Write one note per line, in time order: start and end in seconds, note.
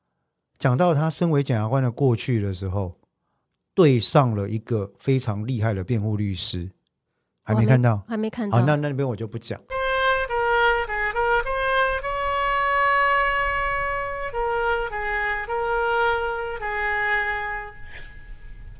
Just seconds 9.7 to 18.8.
9.70 10.28 C5
10.29 10.86 A#4
10.87 11.14 G#4
11.14 11.43 A#4
11.45 12.02 C5
12.02 14.33 C#5
14.33 14.90 A#4
14.90 15.47 G#4
15.47 16.60 A#4
16.60 17.75 G#4